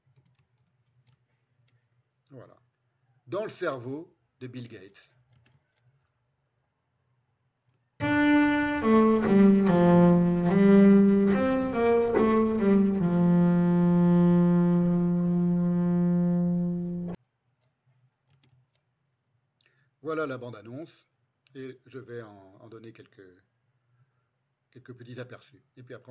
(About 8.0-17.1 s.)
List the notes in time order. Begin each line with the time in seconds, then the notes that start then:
8.00 D4
8.82 A3
9.26 G3
9.67 F3
10.48 G3
11.33 C4
11.73 A#3
12.17 A3
12.59 G3
12.99 F3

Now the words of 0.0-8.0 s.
Voilà. Dans le cerveau de Bill Gates.